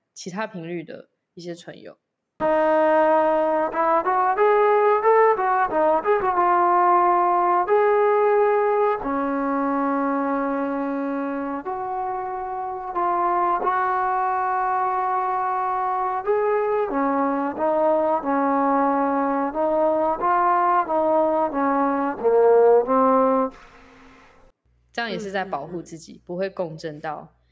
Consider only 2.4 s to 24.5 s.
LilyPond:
\new Staff \with { instrumentName = "trombone" } { \time 4/4 \tempo 4 = 91 dis'2 e'8 fis'8 gis'4 | a'8 fis'8 dis'8 gis'16 fis'16 f'2 | gis'2 cis'2~ | cis'2 fis'2 |
f'4 fis'2.~ | fis'4 gis'4 cis'4 dis'4 | cis'2 dis'4 f'4 | dis'4 cis'4 ais4 c'4 | }